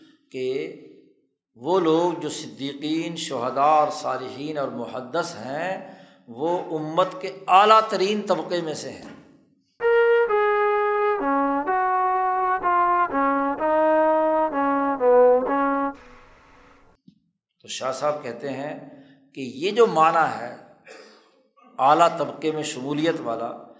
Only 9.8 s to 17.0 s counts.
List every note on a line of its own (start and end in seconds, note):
9.80 10.27 A#4
10.28 11.19 G#4
11.19 11.66 C#4
11.66 12.61 F#4
12.62 13.09 F4
13.10 13.58 C#4
13.58 14.52 D#4
14.52 14.98 C#4
14.98 15.45 B3
15.46 15.94 C#4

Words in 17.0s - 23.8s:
تو شاہ صاحب کہتے ہیں کہ یہ جو معنی ہے، اعلیٰ طبقے میں شمولیت والا،